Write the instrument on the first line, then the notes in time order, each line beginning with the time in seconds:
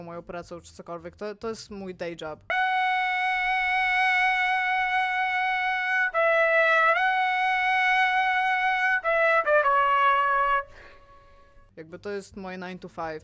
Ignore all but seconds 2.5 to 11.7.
trumpet
2.50 F#5
6.13 E5
6.95 F#5
9.03 E5
9.45 D5
9.63 C#5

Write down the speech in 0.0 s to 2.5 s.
moją pracą, czy cokolwiek, to, to jest mój day job.